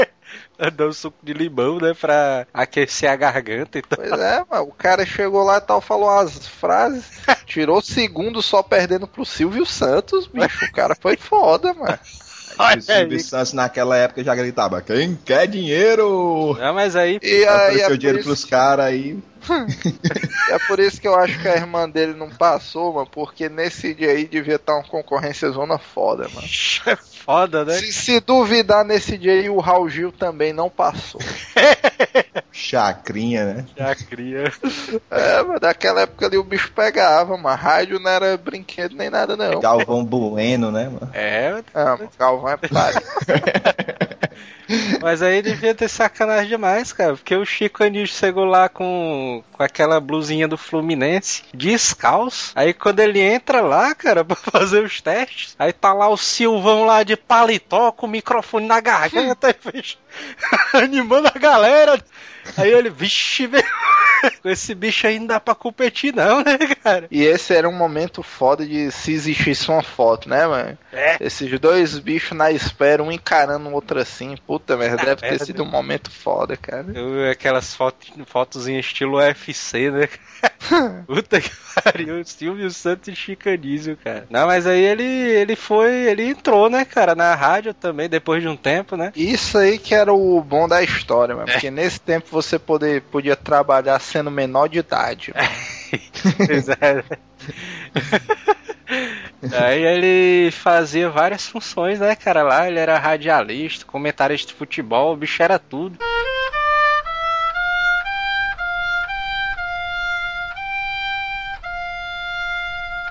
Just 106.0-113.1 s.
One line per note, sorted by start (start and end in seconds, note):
106.00 106.24 A#4
106.24 106.49 C5
106.52 107.03 D5
107.04 107.53 E5
107.53 108.04 F5
108.04 108.55 G5
108.57 109.07 F5
109.07 109.57 G5
109.57 110.55 F5
110.55 111.57 G5
111.62 113.11 F5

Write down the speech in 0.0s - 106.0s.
Dar um suco de limão, né? Pra aquecer a garganta e tal. Pois é, mano, o cara chegou lá e tal, falou as frases, tirou segundo só perdendo pro Silvio Santos, bicho, o cara foi foda, mano. o Silvio Santos naquela época já gritava: Quem quer dinheiro? Não, mas aí. E aí, é dinheiro isso- pros caras aí. É por isso que eu acho que a irmã dele não passou, mano, porque nesse dia aí devia estar uma concorrência zona foda, mano. É foda, né? Se, se duvidar nesse dia aí, o Raul Gil também não passou. Chacrinha, né? Cria. É, mas daquela época ali o bicho pegava, mano. Rádio não era brinquedo nem nada, não. Galvão Bueno, né, mano? É, Ah, mano, Galvão é páreo. Mas aí devia ter sacanagem demais, cara. Porque o Chico Anísio chegou lá com, com aquela blusinha do Fluminense, descalço. Aí quando ele entra lá, cara, pra fazer os testes, aí tá lá o Silvão lá de paletó com o microfone na garganta animando a galera. Aí ele, vixe, velho. Com esse bicho aí não dá pra competir, não, né, cara? E esse era um momento foda de se existisse uma foto, né, mano? É. Esses dois bichos na espera, um encarando o outro assim. Puta merda, deve ter merda. sido um momento foda, cara. Eu- Aquelas fotos, em estilo UFC, né? Puta que pariu, Silvio Santos e Chicanísio, cara. Não, mas aí ele, ele foi, ele entrou, né, cara, na rádio também, depois de um tempo, né? Isso aí que era o bom da história, mano. Porque nesse tempo você poder, podia trabalhar sendo menor de idade. Pois é. Aí ele fazia várias funções, né, cara? Lá ele era radialista, comentarista de futebol, o bicho era tudo.